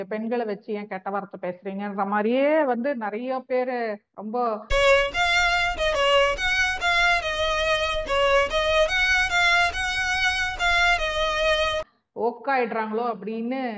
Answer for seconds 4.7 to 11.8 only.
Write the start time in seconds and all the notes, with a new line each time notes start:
4.70 C#5
5.13 F5
5.77 D#5
5.94 C#5
6.37 F#5
6.80 F5
7.21 D#5
8.07 C#5
8.50 D#5
8.87 F#5
9.29 F5
9.73 F#5
10.59 F5
10.98 D#5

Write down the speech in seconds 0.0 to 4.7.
பெண்களை வச்சு ஏன் கெட்ட வார்த்தை பேசுறீங்கன்ற மாதிரியே வந்து நிறைய பேர் ரொம்ப